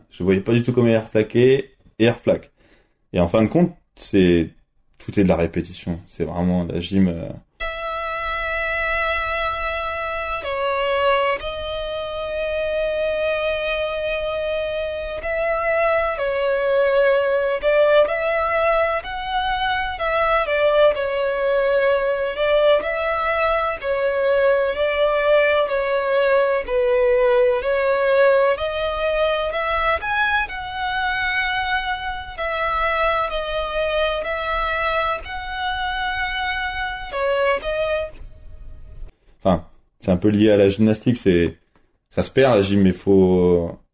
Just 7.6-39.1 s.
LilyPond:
\new Staff \with { instrumentName = "violin" } { \time 4/4 \tempo 4 = 63 e''2. cis''4 | dis''1 | e''4 cis''4. d''8 e''4 | fis''4 e''8 d''8 cis''4. d''8 |
e''4 cis''4 d''4 cis''4 | b'4 cis''4 dis''4 e''8 gis''8 | fis''2 e''4 dis''4 | e''4 fis''2 cis''8 dis''8 | }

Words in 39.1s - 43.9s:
enfin, c'est un peu lié à la gymnastique, c'est, ça se perd, la gym, mais faut,